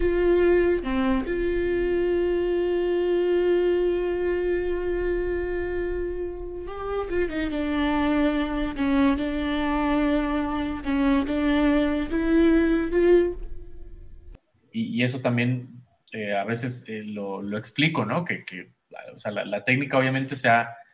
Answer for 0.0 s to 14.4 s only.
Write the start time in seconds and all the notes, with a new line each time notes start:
0.00 F4
0.83 C4
1.26 F4
6.67 G4
7.09 F4
7.29 D#4
7.50 D4
8.76 C#4
9.17 D4
10.84 C#4
11.26 D4
12.10 E4
12.91 F4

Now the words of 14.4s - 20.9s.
y, eso también eh, a veces lo, lo, explico, ¿no? Que, que o sea, la, la, técnica obviamente se ha